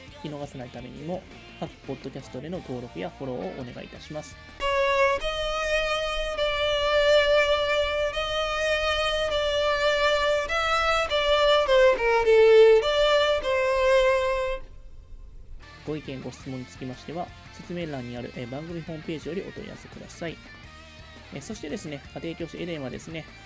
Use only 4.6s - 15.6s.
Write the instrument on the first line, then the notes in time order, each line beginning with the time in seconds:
violin
4.60 C#5
5.20 D#5
6.37 D5
8.12 D#5
9.30 D5
10.48 E5
11.09 D5
11.66 C5
11.97 A#4
12.25 A4
12.82 D5
13.43 C5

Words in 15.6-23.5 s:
ご意見、ご質問につきましては、説明欄にあるえ番組ホームページよりお問い合わせください。えそしてですね、家庭教師エレンはですね、